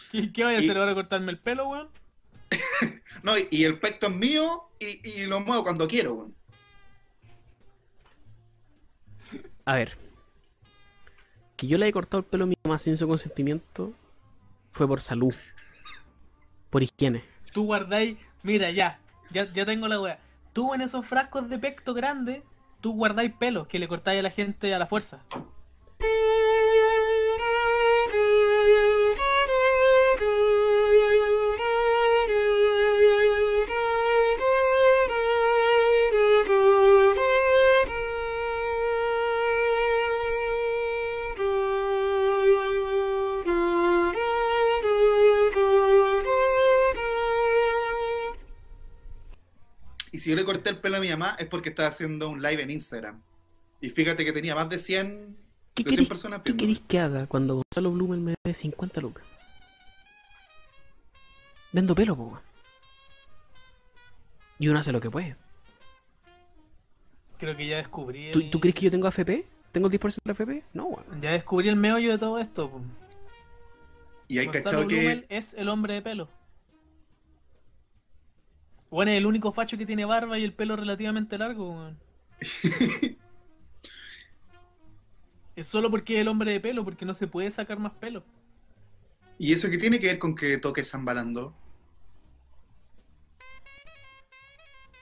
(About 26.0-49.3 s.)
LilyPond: \new Staff \with { instrumentName = "violin" } { \time 4/4 \tempo 4 = 86 a'2 ais'4 gis'4~ | gis'8 cis''8 c''4 gis'2 | ais'4 gis'2 ais'4 | c''4 ais'4. gis'8 g'4 |
c''4 ais'2.~ | ais'2 g'2~ | g'4 f'4 ais'4 gis'4 | g'4 c''4 ais'2 | }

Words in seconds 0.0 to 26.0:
¿Qué, qué voy a hacer ahora? ¿Cortarme el pelo, weón? No, y, y el Pecto es mío y, y lo muevo cuando quiero, weón. A ver. Que yo le he cortado el pelo a mi mamá sin su consentimiento fue por salud. Por higiene. Tú guardáis. Mira, ya. Ya, ya tengo la wea. Tú en esos frascos de pecto grande, tú guardáis pelos que le cortáis a la gente a la fuerza.